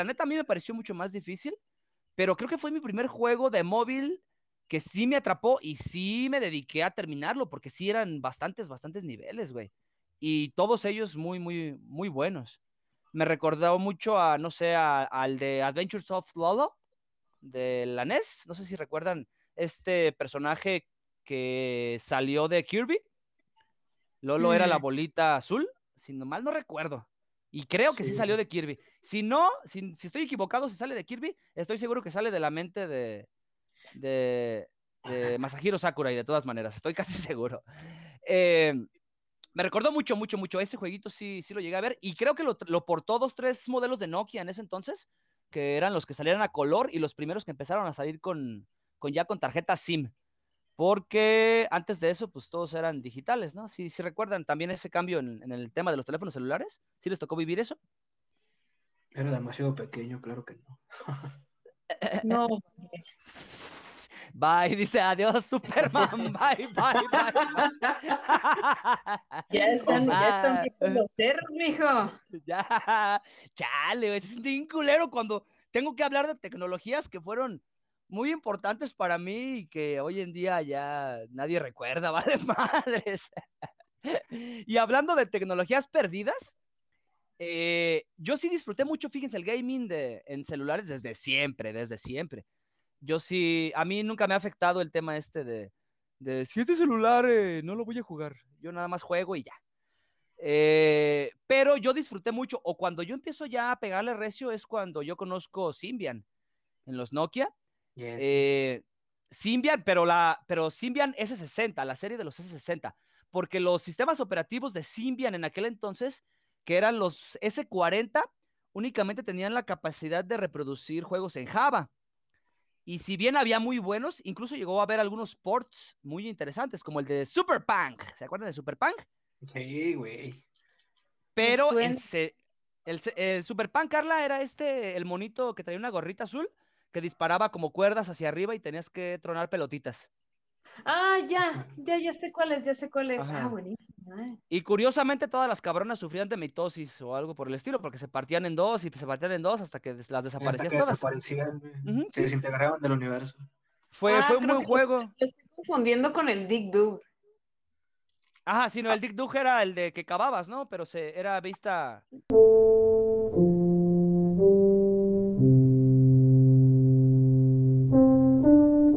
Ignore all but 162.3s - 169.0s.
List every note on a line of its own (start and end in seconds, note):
162.30 163.32 A3
163.35 164.37 F3
164.37 165.37 G3
165.37 167.91 C3
167.91 168.42 C4
168.43 168.94 D4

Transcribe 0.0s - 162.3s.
La neta a mí me pareció mucho más difícil, pero creo que fue mi primer juego de móvil que sí me atrapó y sí me dediqué a terminarlo, porque sí eran bastantes, bastantes niveles, güey. Y todos ellos muy, muy, muy buenos. Me recordó mucho a, no sé, a- al de Adventures of Lolo, de la NES. No sé si recuerdan este personaje que salió de Kirby. Lolo era la Mm. bolita azul, si no mal no recuerdo. Y creo que sí, Sí. salió de Kirby. Si no, si, si estoy equivocado, si sale de Kirby, estoy seguro que sale de la mente de, de, de Masahiro Sakurai, de todas maneras, estoy casi seguro. Eh, me recordó mucho, mucho, mucho. Ese jueguito sí, sí lo llegué a ver. Y creo que lo, lo portó dos, tres modelos de Nokia en ese entonces, que eran los que salieron a color y los primeros que empezaron a salir con, con ya con tarjeta SIM. Porque antes de eso, pues todos eran digitales, ¿no? Si recuerdan también ese cambio en, en, el tema de los teléfonos celulares, ¿sí les tocó vivir eso? Era demasiado pequeño, claro que no. No, Bye, dice adiós, Superman. Bye, bye, bye. ya están, ya están cerros, mijo. ya, chale, siente bien culero cuando tengo que hablar de tecnologías que fueron muy importantes para mí y que hoy en día ya nadie recuerda, vale madres. y hablando de tecnologías perdidas, eh, yo sí disfruté mucho, fíjense, el gaming de, en celulares desde siempre, desde siempre. yo sí, a mí nunca me ha afectado el tema este de, de si este celular eh, no lo voy a jugar, yo nada más juego y ya. Eh, pero yo disfruté mucho, o cuando yo empiezo ya a pegarle recio es cuando yo conozco Symbian en los Nokia. Eh, Symbian, pero, la, pero Symbian S60, la serie de los S60, porque los sistemas operativos de Symbian en aquel entonces, que eran los S40, únicamente tenían la capacidad de reproducir juegos en Java. Y si bien había muy buenos, incluso llegó a haber algunos ports muy interesantes, como el de Super Punk. ¿Se acuerdan de Super Punk? Sí, güey. Pero el, el, Super Punk, Carla, era este, el monito que traía una gorrita azul que disparaba como cuerdas hacia arriba y tenías que tronar pelotitas. Ah, ya, ya, ya sé cuál es, ya sé cuál es. Ah, buenísimo. Eh. Y curiosamente todas las cabronas sufrían de mitosis o algo por el estilo, porque se partían en dos y se partían en dos hasta que las desaparecías todas. Desaparecían, se desintegraban del universo. Fue, ah, fue un buen juego. Lo estoy confundiendo con el Dick Dug. Ajá, sí, no, el Dick Dug era el de que cavabas, ¿no? Pero se, era vista,